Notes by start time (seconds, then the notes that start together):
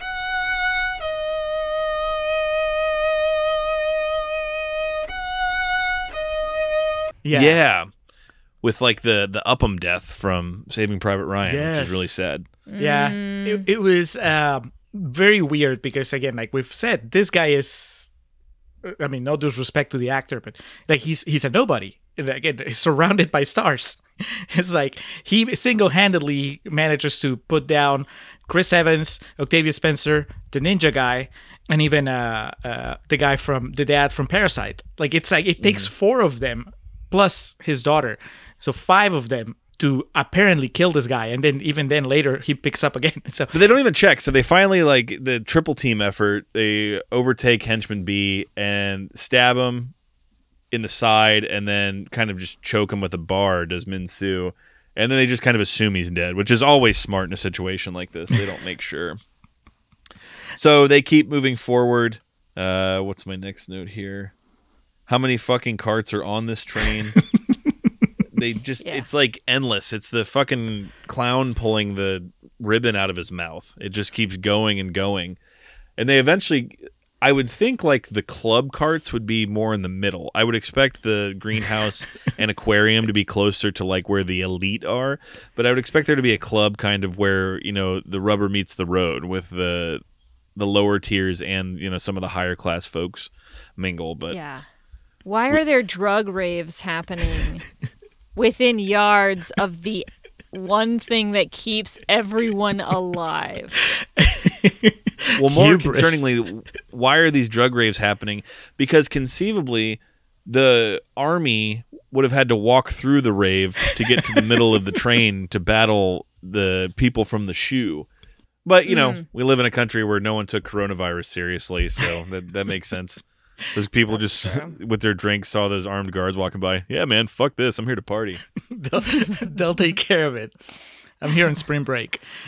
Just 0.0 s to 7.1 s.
0.00 F#5
1.00 D#5
5.08 F#5
6.12 D#5